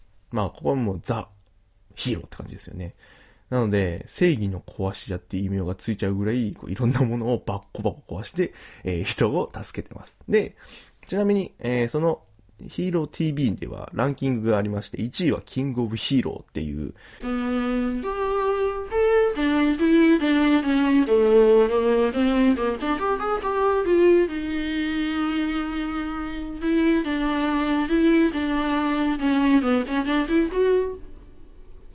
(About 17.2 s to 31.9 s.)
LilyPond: \new Staff \with { instrumentName = "viola" } { \time 4/4 \tempo 4 = 140 b2 g'2 | a'4 d'4 e'4 d'4 | cis'4 a4. ais4 c'8~ | c'8 ais8 d'8 g'8 gis'8 g'4 f'8~ |
f'8 dis'2.~ dis'8~ | dis'2 e'4 d'4~ | d'4 e'4 d'2 | cis'4 b8 cis'8 d'8 e'8 fis'4 | }